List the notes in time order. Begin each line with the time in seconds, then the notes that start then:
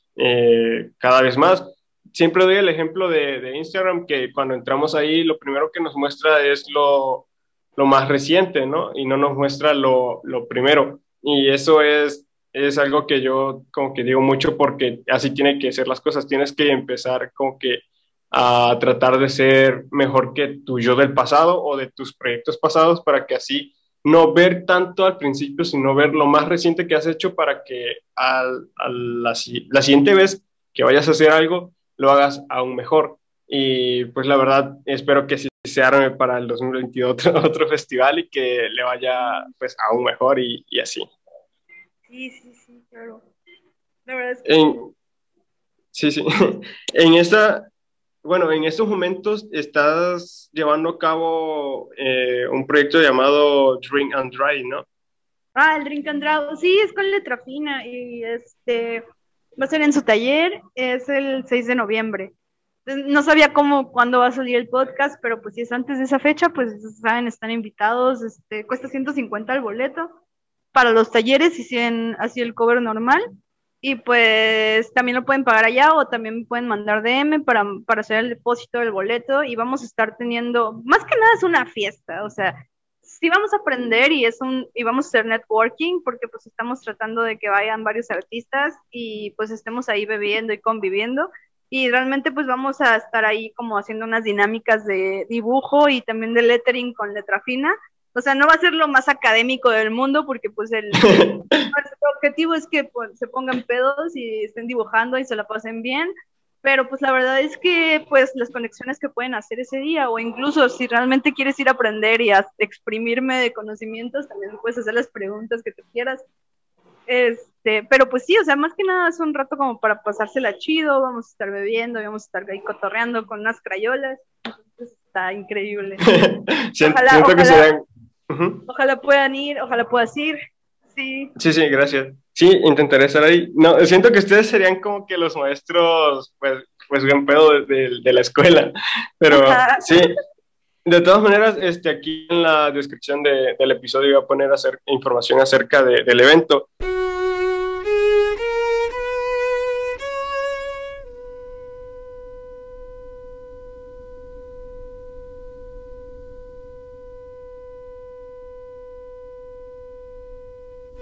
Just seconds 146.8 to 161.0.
146.82 F#4
147.84 G#4
148.37 A#4
148.91 B4
149.99 C#5
151.03 B4